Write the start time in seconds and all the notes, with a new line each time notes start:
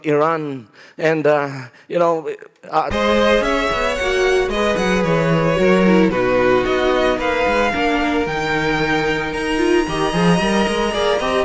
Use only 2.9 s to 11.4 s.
2.90 G#3 G#4 C5 D#5
3.41 C#4 C#5 E5
3.72 B3
3.95 A#3 F#4 F#5
4.47 G#3 B4 D#5
4.54 G#4
4.76 F#3 F#5
5.03 E3 C#5
5.55 F#3 F#4 A#4
5.86 E4
6.09 B2 D#4 F#4 B4
6.65 B3 D#5
7.17 A#3 B4 F5
7.46 G#3
7.72 A#3 D4 A#4
8.26 D#3 D#4 G5
9.32 D#4 A#5
9.57 F4
9.87 D#3 G4 D#5
10.12 F3 G#4
10.39 G3 A#4
10.68 G#3
10.92 A#3 G#4 D5
11.18 C4 G4 D#5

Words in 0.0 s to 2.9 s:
Iran, and uh, you know uh,